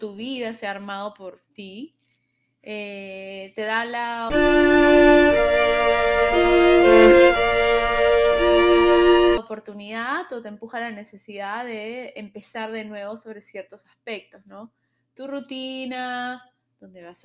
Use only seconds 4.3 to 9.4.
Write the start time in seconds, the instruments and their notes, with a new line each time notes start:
4.30 cello D4, viola F4, violin D5 A5
5.31 cello A#3, viola A#4, violin F5
6.32 viola F4, violin D#5
6.82 cello A3, violin C5
7.12 cello A#3
7.33 viola A#4, violin D5
8.38 viola F4, violin A#5